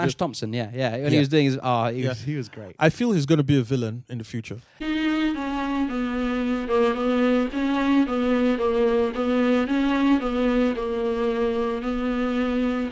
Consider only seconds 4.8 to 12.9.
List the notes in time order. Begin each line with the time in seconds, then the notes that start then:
4.80 D#4
5.35 C#4
5.88 B3
6.68 A#3
6.94 B3
7.52 C#4
8.07 B3
8.58 A#3
9.14 B3
9.67 C#4
10.20 B3
10.76 A#3
11.81 B3